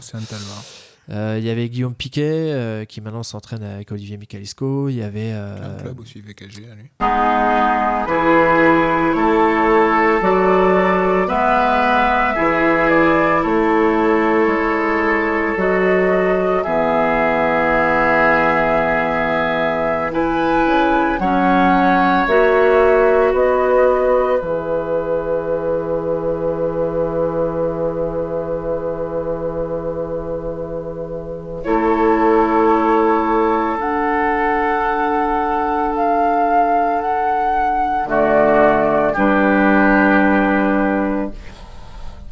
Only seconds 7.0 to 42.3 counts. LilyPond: <<
  \new Staff \with { instrumentName = "flute" } { \time 4/4 \tempo 4 = 56 gis'4 b'4 cis''4 d''4 | e''4. d''8 cis''2 | dis''4 e''2.~ | e''16 gis''4 fis''4 e''4 dis''8.~ |
dis''16 e''2.~ e''8.~ | e''2. cis''4~ | cis''4 fis''2 f''4 | fis''4 d''4 b'2 | }
  \new Staff \with { instrumentName = "oboe" } { \time 4/4 dis'4 gis'4 a'2 | b'4 gis'4 a'2~ | a'4 gis'2.~ | gis'16 b'4 cis''2 b'8.~ |
b'1~ | b'2. a'4~ | a'1~ | a'4 fis'4 g'2 | }
  \new Staff \with { instrumentName = "clarinet" } { \time 4/4 b4 e'2 fis'4 | b4 e'2. | fis'4 b2.~ | b16 e'4 cis'4 fis'4.~ fis'16~ |
fis'16 gis'2.~ gis'8.~ | gis'2. e'4~ | e'4 d'2.~ | d'4 a4 d'2 | }
  \new Staff \with { instrumentName = "bassoon" } { \time 4/4 gis4 e4 a4 fis4 | gis4 e4 a4 gis4 | fis4 e2.~ | e8. cis8 fis4 ais4 b8.~ |
b16 e2.~ e8.~ | e2. a4~ | a4 d'2.~ | d'4 d4 g2 | }
>>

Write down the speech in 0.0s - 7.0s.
talent. Euh, Il y avait Guillaume Piquet qui maintenant s'entraîne avec Olivier Micalisco. Il y avait un club aussi, VKG, à lui.